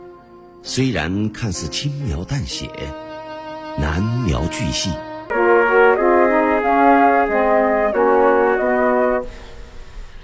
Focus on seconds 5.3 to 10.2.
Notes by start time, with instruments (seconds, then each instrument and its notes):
5.30 bassoon A#3, saxophone F4, trumpet A#4, flute C#5
5.66 saxophone F#4
5.94 bassoon C4, saxophone F4, trumpet G#4, flute D#5
6.28 saxophone D#4
6.62 saxophone C#4, bassoon C#4, flute F5
7.28 bassoon G#3, saxophone C4, flute D#5
7.91 bassoon A#3, saxophone C#4, trumpet F#4, flute C#5
8.56 saxophone B3, bassoon B3, flute D#5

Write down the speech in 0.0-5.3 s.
虽然看似轻描淡写、难描巨细，